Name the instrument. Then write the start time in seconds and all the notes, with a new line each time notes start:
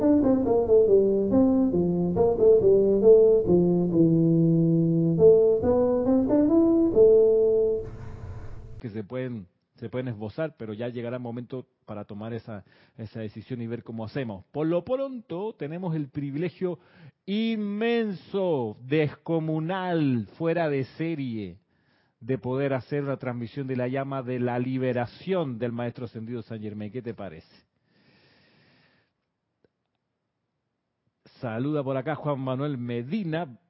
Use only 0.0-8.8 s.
tuba
0.00 D4
0.23 C4
0.45 A#3
0.67 A3
0.87 G3
1.30 C4
1.72 F3
2.15 A#3
2.38 A3
2.61 G3
3.01 A3
3.46 F3
3.91 E3
5.17 A3
5.62 B3
6.05 C4
6.29 D4
6.48 E4
6.93 A3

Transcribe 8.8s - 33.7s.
que se pueden se pueden esbozar, pero ya llegará el momento para tomar esa, esa decisión y ver cómo hacemos. Por lo pronto, tenemos el privilegio inmenso, descomunal, fuera de serie, de poder hacer la transmisión de la llama de la liberación del Maestro Ascendido San Germán. ¿Qué te parece? Saluda por acá Juan Manuel Medina